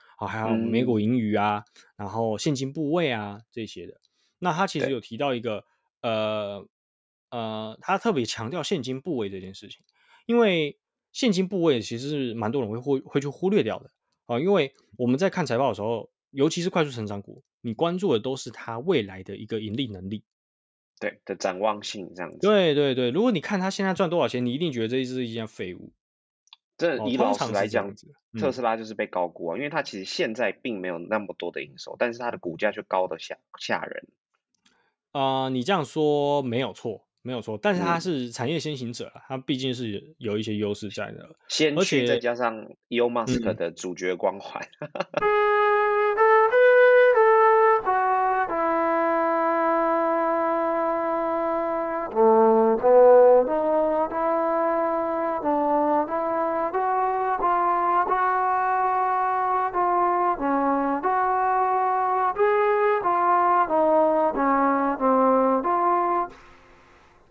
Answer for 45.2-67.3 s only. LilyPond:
\new Staff \with { instrumentName = "trombone" } { \time 4/4 \tempo 4 = 91 gis'4. a'8 b'4 a'4 | fis'4 e'2.~ | e'2~ e'8 a4 b8~ | b8 dis'4 e'2 d'8~ |
d'8 e'4 fis'4 f'4 fis'8~ | fis'2 f'4 cis'4 | fis'2 gis'4 f'4 | dis'4 cis'4 c'4 f'4 | }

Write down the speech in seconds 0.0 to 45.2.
好，还有美股盈余啊，然后现金部位啊这些的。那它其实有提到一个呃。呃，他特别强调现金部位这件事情，因为现金部位其实是蛮多人会会会去忽略掉的啊。因为我们在看财报的时候，尤其是快速成长股，你关注的都是它未来的一个盈利能力，对的展望性这样子。对对对，如果你看它现在赚多少钱，你一定觉得这是一件废物。这以老实来讲，特斯拉就是被高估啊，因为它其实现在并没有那么多的营收，但是它的股价却高的吓吓人。啊，你这样说没有错。没有错，但是它是产业先行者它毕竟是有一些优势在的，先驱再加上 Elon Musk 的主角光环，